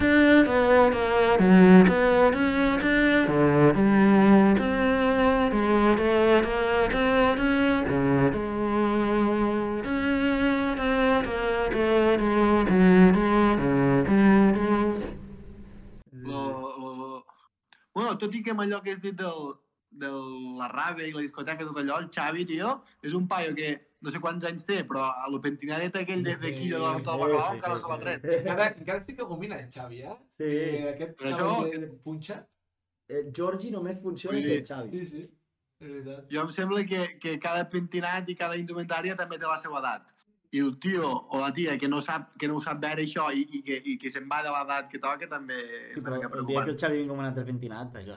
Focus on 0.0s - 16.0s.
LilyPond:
\new Staff \with { instrumentName = "cello" } { \time 4/4 \tempo 4 = 128 d'4 b4 ais4 fis4 | b4 cis'4 d'4 d4 | g4.~ g16 c'2 gis16~ | gis8. a4 ais4 c'4 cis'16~ |
cis'8. cis4 gis2~ gis16~ | gis4 cis'2 c'4 | ais4 a4 gis4 fis4 | gis4 cis4 g4 gis4 | }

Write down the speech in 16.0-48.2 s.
Lo, lo... Bueno, tot i que amb allò que has dit del, de la rave i la discoteca i tot allò, el Xavi, tio, és un paio que no sé quants anys té, però a lo pentinadet aquell de, de quillo de la ruta del Sí, bacalao sí, encara sí, se l'ha sí. tret. Encara, encara estic que gomina el Xavi, eh? Sí. Eh, aquest Per Xavi això- de punxa. Eh, Georgi només funciona dir- el Xavi. Sí, sí, és veritat. Jo em sembla que, que cada pentinat i cada indumentària també té la seva edat. I el tio o la tia que no, sap, que no ho sap veure això i, i que, i que se'n va de l'edat que toca també Sí, una però mica el dia que el Xavi vingui amb un altre pentinat, allò